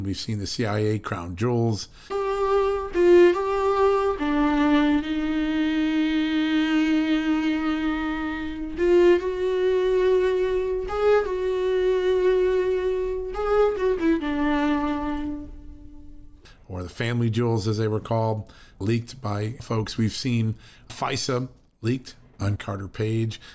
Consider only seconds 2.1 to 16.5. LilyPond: \new Staff \with { instrumentName = "viola" } { \time 4/4 \tempo 4 = 144 g'2 f'4 g'4~ | g'4 d'2 dis'4~ | dis'1~ | dis'1 |
f'4 fis'2.~ | fis'4 gis'4 fis'2~ | fis'2. gis'4 | fis'8 e'8 d'2. | }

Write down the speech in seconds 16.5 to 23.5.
or the family jewels as they were called, leaked by folks. We've seen FISA leaked on Carter Page.